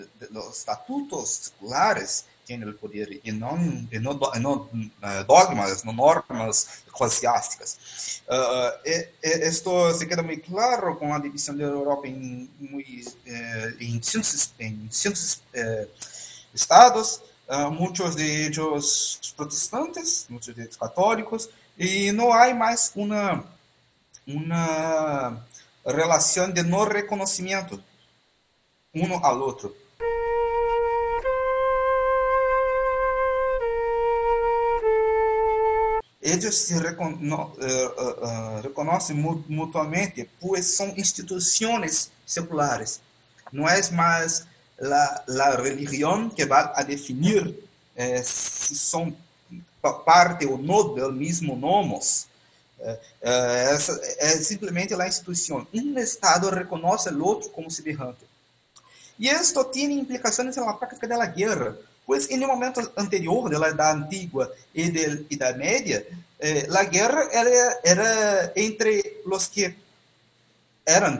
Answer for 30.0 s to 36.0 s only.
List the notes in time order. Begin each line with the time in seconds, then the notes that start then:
30.00 A#4
31.23 C5
33.59 A#4
34.81 A4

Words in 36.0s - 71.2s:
eles se recon no, uh, uh, mutuamente, pois são instituições seculares. Não é mais a, a religião que vai a definir eh, se são parte ou não do mesmo nomos. é simplesmente a instituição. Um Estado reconhece o outro como semelhante. E isso tem implicações na prática da guerra Pues en el momento anterior de la Edad Antigua y de la Media, eh, la guerra era, era, entre los que eran